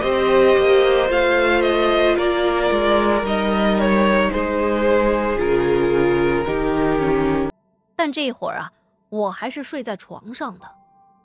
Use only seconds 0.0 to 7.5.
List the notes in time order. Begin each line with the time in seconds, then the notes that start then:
0.00 C4 G4 C5 D#5
0.57 A#3
1.08 A3 F4 F5
1.61 D#5
2.16 A#3 A#4 D5
2.70 G#3
3.22 G3 D#4 D#5
3.79 C#5
4.30 G#3 G#4 C5
5.36 C#3 F4 A#4
6.46 D#3 D#4 G4
6.98 C#4